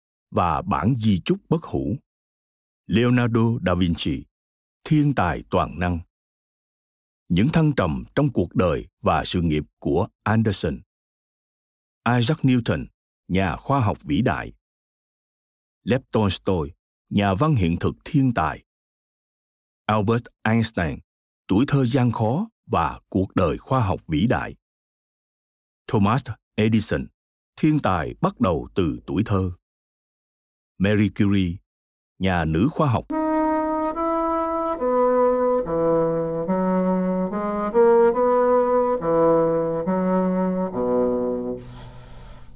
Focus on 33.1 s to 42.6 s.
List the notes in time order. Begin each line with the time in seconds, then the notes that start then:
33.10 D#4
33.94 E4
34.78 B3
35.65 E3
36.46 F#3
37.29 G#3
37.72 A#3
38.12 B3
39.00 E3
39.85 F#3
40.71 B2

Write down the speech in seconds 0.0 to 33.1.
và bản di chúc bất hủ Leonardo da Vinci, thiên tài toàn năng. Những thăng trầm trong cuộc đời và sự nghiệp của Anderson. Isaac Newton, nhà khoa học vĩ đại. Lev Tolstoy, nhà văn hiện thực thiên tài. Albert Einstein, tuổi thơ gian khó và cuộc đời khoa học vĩ đại. Thomas Edison, thiên tài bắt đầu từ tuổi thơ. Marie Curie, nhà nữ khoa học